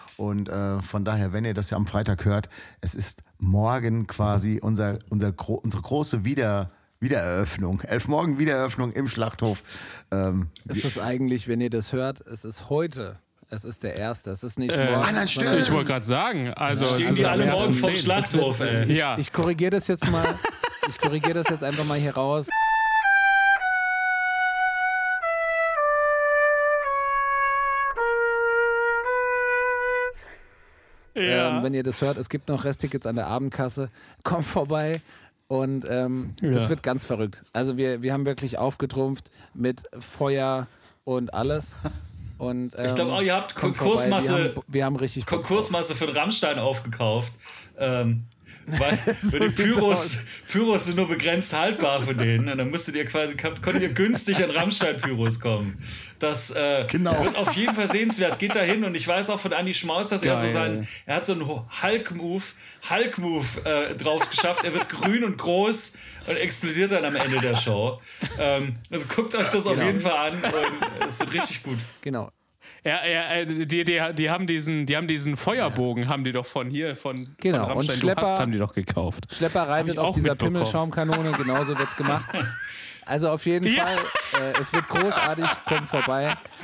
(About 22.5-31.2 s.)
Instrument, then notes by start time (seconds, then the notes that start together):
trumpet
22.50 A5
23.03 G5
23.59 F#5
25.22 E5
25.76 D5
26.83 C#5
27.96 A#4
29.04 B4